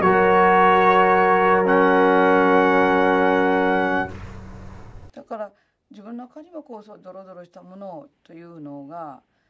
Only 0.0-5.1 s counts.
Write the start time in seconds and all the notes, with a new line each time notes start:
0.00 F#3 F#4 A#4 C#5
1.65 C#4 F#5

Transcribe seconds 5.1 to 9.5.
だから自分の中にもこうそうドロドロしたものというのが